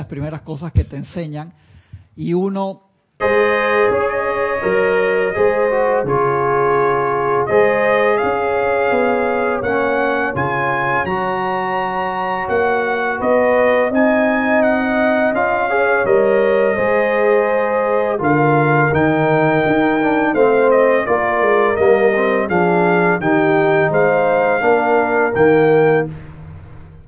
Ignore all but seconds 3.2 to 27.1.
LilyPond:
<<
  \new Staff \with { instrumentName = "trumpet" } { \time 4/4 \tempo 4 = 84 dis''4 gis'16 dis''2~ dis''8. | cis''2 dis''4 f''4~ | f''4 fis''4 gis''4 ais''4~ | ais''4 fis''4 dis''4 gis''4 |
fis''4 f''4 dis''2~ | dis''4 f''4 g''2 | f''8 dis''8 d''4 dis''4 f''4 | g''4 f''2 g''4 | }
  \new Staff \with { instrumentName = "horn" } { \time 4/4 c''4 cis''2 c''4 | gis'2 c''4 cis''4~ | cis''1~ | cis''2 b'4 dis''4~ |
dis''4. cis''4. c''4~ | c''4 ais'2. | c''4 ais'2 gis'4 | g'4 c''4 ais'2 | }
  \new Staff \with { instrumentName = "trombone" } { \time 4/4 gis'2 ais'4 gis'8 fis'8 | f'2 gis'2~ | gis'4 cis'4 f'4 fis'4~ | fis'2. dis'4~ |
dis'4 f'8 gis'8 ais'4 gis'4~ | gis'4 f'4 dis'4. d'8 | c'4 f'4 ais8 c'8 d'4 | dis'2 d'4 ais4 | }
  \new Staff \with { instrumentName = "tuba" } { \time 4/4 gis4 cis'4 fis4 gis4 | cis2 gis4 cis'4 | b4 ais4 cis4 fis4~ | fis4 ais4 b4 c'4~ |
c'4 cis'4 g4 gis4~ | gis4 d4 dis4 dis'4 | a4 ais8 gis8 g4 f4 | dis4 gis4 ais4 dis4 | }
>>